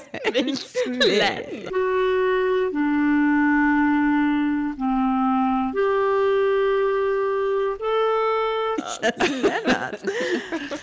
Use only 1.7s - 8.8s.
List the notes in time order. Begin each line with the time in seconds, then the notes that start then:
1.70 F#4
2.71 D4
4.76 C4
5.73 G4
7.79 A4